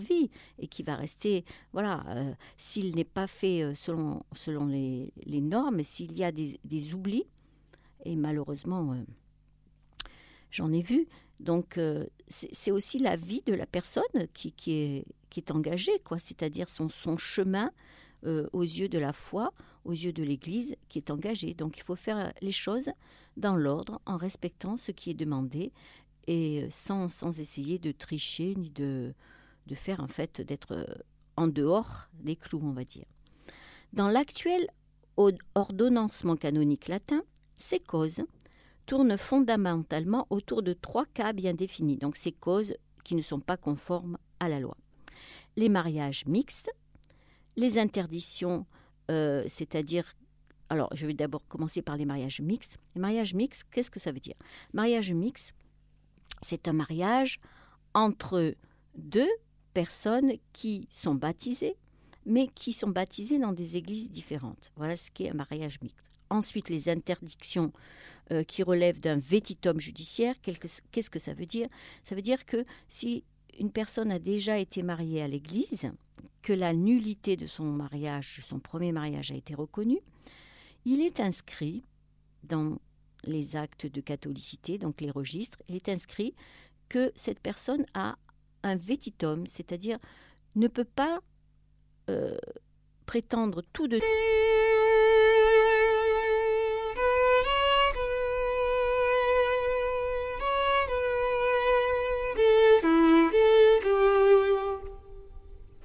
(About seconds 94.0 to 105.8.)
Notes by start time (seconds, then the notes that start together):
94.00 A4
96.95 B4
97.44 C#5
97.94 B4
100.39 C#5
100.87 B4
102.36 A4
102.83 E4
103.32 A4
103.83 G4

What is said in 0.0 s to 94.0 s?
vie et qui va rester, voilà, euh, s'il n'est pas fait selon, selon les, normes, s'il y a des, oublis, et malheureusement, j'en ai vu, donc c'est aussi la vie de la personne qui, qui, est, qui est engagée, quoi, c'est-à-dire son, son chemin euh, aux yeux de la foi, aux yeux de l'Église qui est engagée. Donc il faut faire les choses dans l'ordre, en respectant ce qui est demandé et sans, sans essayer de tricher ni de, de faire en fait d'être euh, en dehors des clous, on va dire. Dans l'actuel ordonnancement canonique latin, ces causes tournent fondamentalement autour de trois cas bien définis, donc ces causes qui ne sont pas conformes à la loi. Les mariages mixtes, les interdictions, euh, c'est-à-dire alors, je vais d'abord commencer par les mariages mixtes. Les mariages mixtes, qu'est-ce que ça veut dire? Mariage mixte, c'est un mariage entre deux personnes qui sont baptisées, mais qui sont baptisées dans des églises différentes. Voilà ce qu'est un mariage mixte. Ensuite, les interdictions euh, qui relèvent d'un vétitum judiciaire, qu'est-ce que ça veut dire? Ça veut dire que si une personne a déjà été mariée à l'Église, que la nullité de son mariage, son premier mariage a été reconnue, il est inscrit dans les actes de catholicité, donc les registres, il est inscrit que cette personne a un vétitum, c'est-à-dire ne peut pas euh, prétendre tout de